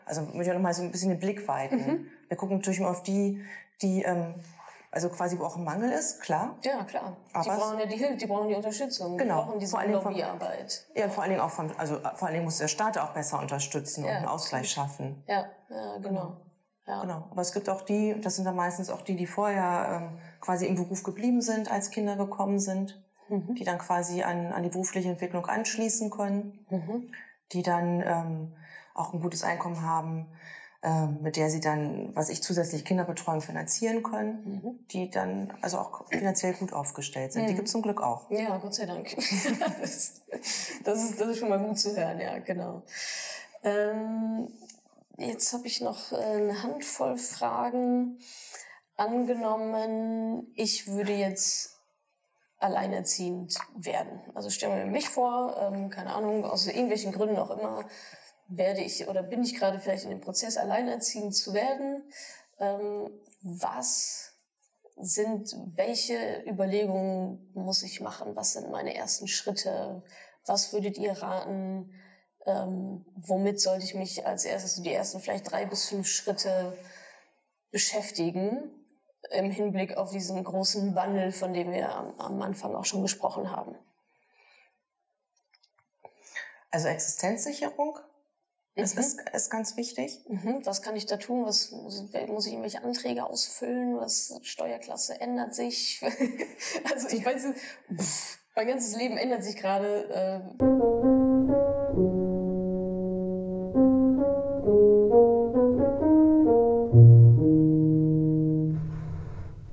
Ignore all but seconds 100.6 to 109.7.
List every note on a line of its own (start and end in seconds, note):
100.60 100.79 C4
100.79 101.01 A#3
101.01 101.46 C4
101.48 101.93 C#4
101.96 103.74 F#3
103.74 104.17 C4
104.17 104.62 C#4
104.65 105.10 G#3
105.10 105.53 A#3
105.53 105.76 B3
105.77 106.00 C#4
106.01 106.45 D#4
106.45 106.90 A#3
106.92 107.36 A#2
107.36 108.72 D#3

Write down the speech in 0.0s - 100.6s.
Also möchte ich noch mal so ein bisschen den Blick weiten. Mhm. Wir gucken natürlich mal auf die, die ähm, also quasi wo auch ein Mangel ist, klar. Ja, klar. Aber die brauchen ja die Hilfe, die brauchen die Unterstützung, genau. die brauchen diese Lobbyarbeit. Ja, vor allen Dingen auch von, also vor allen Dingen muss der Staat auch besser unterstützen und einen Ausgleich schaffen. Ja, ja genau. genau. Ja. Genau. Aber es gibt auch die, das sind dann meistens auch die, die vorher ähm, quasi im Beruf geblieben sind, als Kinder gekommen sind mhm. die dann quasi an, an die berufliche Entwicklung anschließen können, mhm. die dann ähm, auch ein gutes Einkommen haben, ähm, mit der sie dann, was ich zusätzlich Kinderbetreuung finanzieren können, mhm. die dann also auch finanziell gut aufgestellt sind. Die mhm. gibt es zum Glück auch. Ja, Gott sei Dank. das, das, ist, das ist schon mal gut zu hören, ja, genau. Ähm, jetzt habe ich noch eine Handvoll Fragen. Angenommen, ich würde jetzt alleinerziehend werden. Also stellen wir mich vor, ähm, keine Ahnung, aus irgendwelchen Gründen auch immer, werde ich oder bin ich gerade vielleicht in dem Prozess, alleinerziehend zu werden. Ähm, was sind, welche Überlegungen muss ich machen? Was sind meine ersten Schritte? Was würdet ihr raten? Ähm, womit sollte ich mich als erstes, die ersten vielleicht drei bis fünf Schritte beschäftigen? Im Hinblick auf diesen großen Wandel, von dem wir am, am Anfang auch schon gesprochen haben. Also Existenzsicherung mhm. ist, ist, ganz wichtig. Mhm. Was kann ich da tun? Was muss, ich irgendwelche Anträge ausfüllen? Was Steuerklasse ändert sich? also ich weiß, pff, mein ganzes Leben ändert sich gerade.